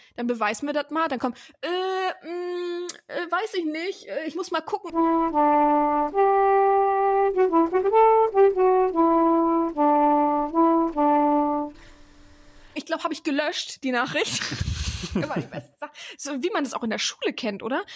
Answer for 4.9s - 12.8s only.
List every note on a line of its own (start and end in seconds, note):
4.90 5.30 E4
5.30 6.11 D4
6.12 7.33 G4
7.33 7.48 F#4
7.48 7.68 E4
7.72 7.82 F#4
7.82 7.89 G4
7.89 8.30 A4
8.32 8.52 G4
8.52 8.91 F#4
8.91 9.71 E4
9.73 10.50 D4
10.50 10.90 E4
10.93 11.73 D4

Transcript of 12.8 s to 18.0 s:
Ich glaube, habe ich gelöscht, die Nachricht. So wie man das auch in der Schule kennt, oder?